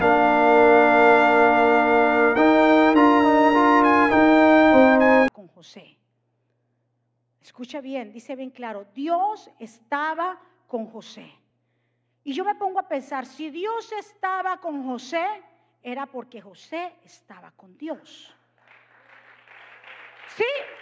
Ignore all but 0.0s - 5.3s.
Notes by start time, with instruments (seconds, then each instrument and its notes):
0.00 tuba A#3, trombone D4, horn A#4, trumpet F5
2.35 tuba D#4, trombone D#4, trumpet G5
2.92 tuba D4, trombone F4, trumpet A#5
3.23 trombone D#4
3.54 trombone F4
3.83 trumpet G#5
4.10 trombone D#4, tuba D#4, trumpet G5
4.70 tuba C4, horn C5
4.99 trumpet G#5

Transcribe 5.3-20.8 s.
con José. Escucha bien, dice bien claro, Dios estaba con José. Y yo me pongo a pensar, si Dios estaba con José, era porque José estaba con Dios. ¿Sí